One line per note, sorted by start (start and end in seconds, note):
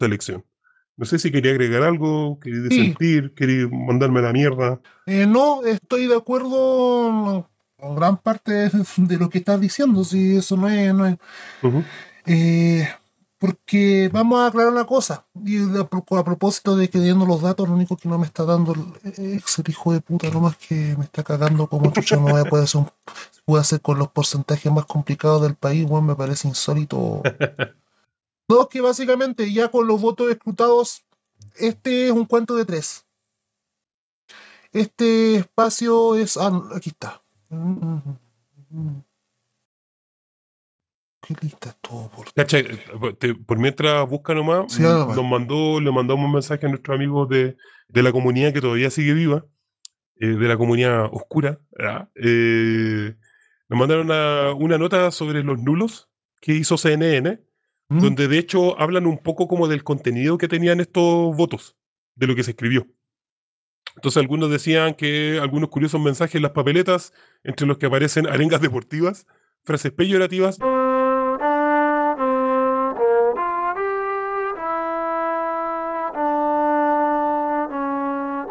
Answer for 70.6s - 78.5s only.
70.60 71.39 C4
71.39 72.16 D4
72.16 72.95 C4
72.97 73.36 A#3
73.36 73.75 F4
73.75 74.54 G4
74.55 76.13 E4
76.13 77.69 D4
77.69 78.48 C#4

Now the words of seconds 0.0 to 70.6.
elección. No sé si quería agregar algo, quería disentir, quería mandarme a la mierda. Eh, no, estoy de acuerdo con gran parte de, lo que estás diciendo, si eso no es... No es Ujú. eh, porque vamos a aclarar una cosa, y a, a propósito de que viendo los datos, lo único que no me está dando el Excel, hijo de puta, nomás que me está cagando como chucha, no voy a poder hacer, un- puede hacer con los porcentajes más complicados del país, bueno, me parece insólito. No, que básicamente ya con los votos escrutados, este es un cuento de tres. Este espacio es. Ah, aquí está. ¿Qué lista es todo por Cacha, te- por mientras busca nomás, Sí, nos mandó, le mandamos un mensaje a nuestros amigos de, de la comunidad que todavía sigue viva, eh, de la comunidad oscura. Eh, nos mandaron una, una nota sobre los nulos que hizo CNN, Mm, donde de hecho hablan un poco como del contenido que tenían estos votos, de lo que se escribió. Entonces algunos decían que algunos curiosos mensajes en las papeletas, entre los que aparecen arengas deportivas, frases peyorativas